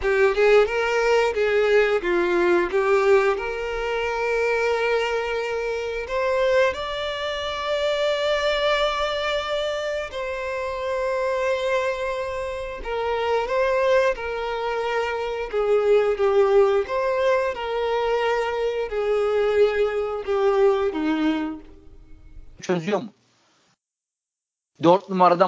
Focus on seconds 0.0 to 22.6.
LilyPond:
\new Staff \with { instrumentName = "violin" } { \time 4/4 \tempo 4 = 89 g'8 gis'8 ais'4 gis'4 f'4 | g'4 ais'2.~ | ais'4 c''4 d''2~ | d''2. c''4~ |
c''2. ais'4 | c''4 ais'2 gis'4 | g'4 c''4 ais'2 | gis'2 g'4 dis'4 | }